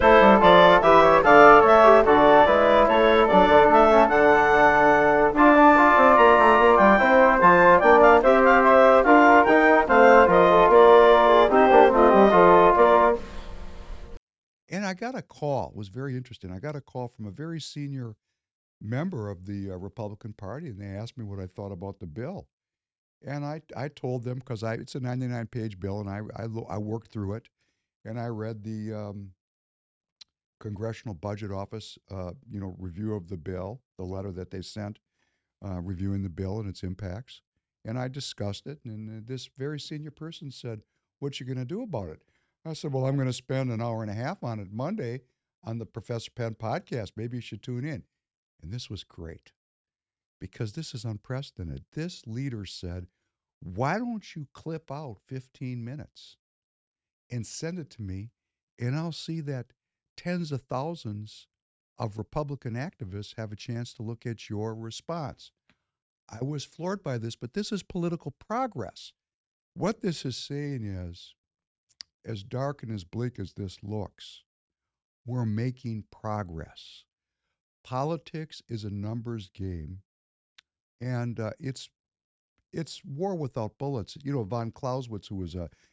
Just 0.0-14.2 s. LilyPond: <<
  \new Staff \with { instrumentName = "clarinet" } { \time 4/4 \tempo 4 = 146 c''4 d''4 e''4 f''4 | e''4 d''2 cis''4 | d''4 e''4 fis''2~ | fis''4 a''2 ais''4~ |
ais''8 g''4. a''4 g''8 f''8 | e''8 f''8 e''4 f''4 g''4 | f''4 dis''4 d''2 | c''4 dis''2 d''4 | }
  \new Staff \with { instrumentName = "flute" } { \time 4/4 a'2 b'8 cis''8 d''4 | cis''4 a'4 b'4 a'4~ | a'1~ | a'4 d''2.~ |
d''4 c''2 d''4 | c''2 ais'2 | c''4 ais'8 a'8 ais'4. gis'8 | g'4 f'8 g'8 a'4 ais'4 | }
  \new Staff \with { instrumentName = "trombone" } { \time 4/4 e'4 f'4 g'4 a'4~ | a'8 g'8 fis'4 e'2 | d'4. cis'8 d'2~ | d'4 f'8 d'8 f'2~ |
f'4 e'4 f'4 d'4 | g'2 f'4 dis'4 | c'4 f'2. | dis'8 d'8 c'4 f'2 | }
  \new Staff \with { instrumentName = "bassoon" } { \time 4/4 a8 g8 f4 e4 d4 | a4 d4 gis4 a4 | fis8 d8 a4 d2~ | d4 d'4. c'8 ais8 a8 |
ais8 g8 c'4 f4 ais4 | c'2 d'4 dis'4 | a4 f4 ais2 | c'8 ais8 a8 g8 f4 ais4 | }
>>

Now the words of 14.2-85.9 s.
And I got a call, it was very interesting. I got a call from a very senior member of the uh, Republican Party, and they asked me what I thought about the bill. And I, I told them, because it's a 99 page bill, and I, I, I worked through it, and I read the um, Congressional Budget Office, uh, you know, review of the bill, the letter that they sent uh, reviewing the bill and its impacts. And I discussed it, and this very senior person said, What you going to do about it? I said, Well, I'm going to spend an hour and a half on it Monday on the Professor Penn podcast. Maybe you should tune in. And this was great because this is unprecedented. This leader said, Why don't you clip out 15 minutes and send it to me, and I'll see that tens of thousands of Republican activists have a chance to look at your response. I was floored by this, but this is political progress. What this is saying is, as dark and as bleak as this looks, we're making progress. Politics is a numbers game, and uh, it's it's war without bullets. You know, von Clausewitz, who was a